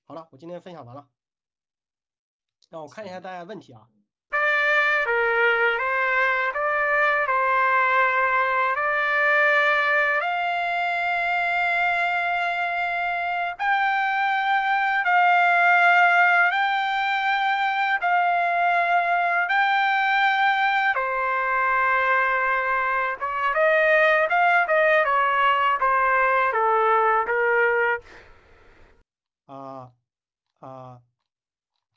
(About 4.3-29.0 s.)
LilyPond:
\new Staff \with { instrumentName = "trumpet" } { \time 4/4 \tempo 4 = 81 d''4 ais'4 c''4 d''4 | c''2 d''2 | f''1~ | f''8 g''2 f''4.~ |
f''8 g''2 f''4.~ | f''8 g''2 c''4.~ | c''4. cis''8 dis''4 f''8 dis''8 | cis''4 c''4 a'4 ais'4 | }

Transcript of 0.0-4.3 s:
好了，我今天分享完了。让我看一下大家问题啊